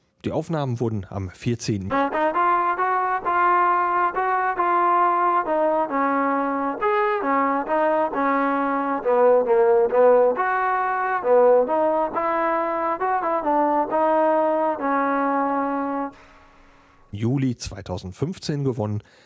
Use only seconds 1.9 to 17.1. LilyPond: \new Staff \with { instrumentName = "trombone" } { \time 4/4 \tempo 4 = 135 cis'8 dis'8 f'4 fis'4 f'4~ | f'4 fis'4 f'2 | dis'4 cis'2 gis'4 | cis'4 dis'4 cis'2 |
b4 ais4 b4 fis'4~ | fis'4 b4 dis'4 e'4~ | e'4 fis'8 e'8 d'4 dis'4~ | dis'4 cis'2. | }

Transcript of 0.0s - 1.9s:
Die Aufnahmen wurden am 14.